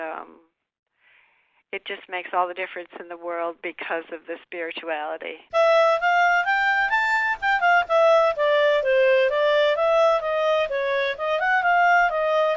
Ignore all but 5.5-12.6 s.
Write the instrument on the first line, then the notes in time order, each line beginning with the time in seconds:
clarinet
5.53 E5
6.00 F5
6.44 G5
6.89 A5
7.41 G5
7.60 F5
7.88 E5
8.36 D5
8.83 C5
9.29 D5
9.75 E5
10.20 D#5
10.69 C#5
11.17 D#5
11.39 F#5
11.62 F5
12.09 D#5